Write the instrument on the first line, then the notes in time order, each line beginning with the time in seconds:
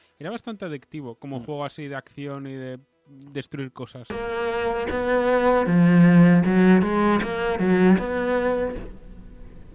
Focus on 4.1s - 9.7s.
cello
4.10 A#3
4.90 B3
5.66 F3
6.45 F#3
6.82 G#3
7.23 A#3
7.59 F#3
7.98 B3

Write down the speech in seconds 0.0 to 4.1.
Era bastante adictivo como mm. juego así de acción y de destruir cosas.